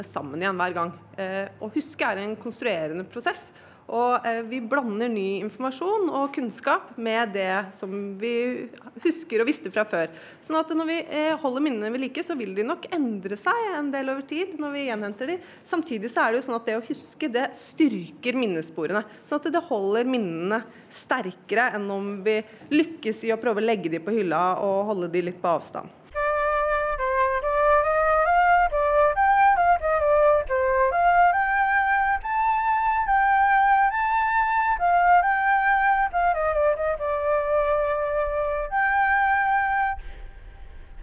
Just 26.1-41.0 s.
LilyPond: \new Staff \with { instrumentName = "flute" } { \time 4/4 \tempo 4 = 138 d''2 c''4 d''4 | dis''4 f''4 d''4 g''4 | f''8 dis''8 d''4 c''4 f''4 | g''2 a''2 |
g''2 a''2 | f''4 g''2 f''8 dis''8 | d''8 dis''8 d''2.~ | d''4 g''2. | }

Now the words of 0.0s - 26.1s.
sammen igjen hver gang. Eh, å huske er en konstruerende prosess. Og eh, vi blander ny informasjon og kunnskap med det som vi husker og visste fra før. Sånn at når vi eh, holder minnene ved like, så vil de nok endre seg en del over tid når vi gjenhenter de. Samtidig så er det jo sånn at det å huske, det styrker minnesporene. Sånn at det holder minnene sterkere enn om vi lykkes i å prøve å legge de på hylla og holde de litt på avstand.